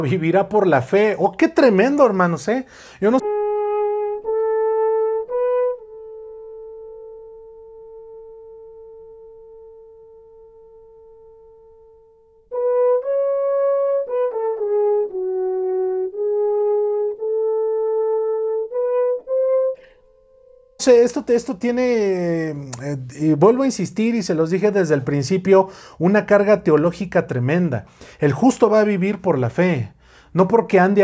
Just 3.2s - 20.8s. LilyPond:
\new Staff \with { instrumentName = "horn" } { \time 4/4 \tempo 4 = 116 gis'2 a'2 | b'4 a'2.~ | a'1~ | a'1~ |
a'2 b'4 cis''4~ | cis''4 b'8 a'8 gis'4 fis'4~ | fis'4 gis'2 a'4~ | a'2 b'4 c''4 | }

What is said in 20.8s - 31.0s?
sé, esto, esto tiene, eh, y vuelvo a insistir y se los dije desde el principio, una carga teológica tremenda. El justo va a vivir por la fe. No porque ande